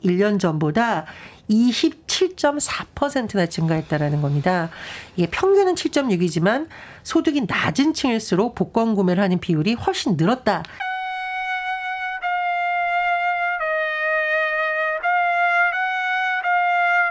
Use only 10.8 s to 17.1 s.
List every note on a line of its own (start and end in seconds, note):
10.80 12.20 F#5
12.22 13.59 F5
13.59 14.99 D#5
15.02 15.72 F5
15.72 16.42 F#5
16.43 17.11 F5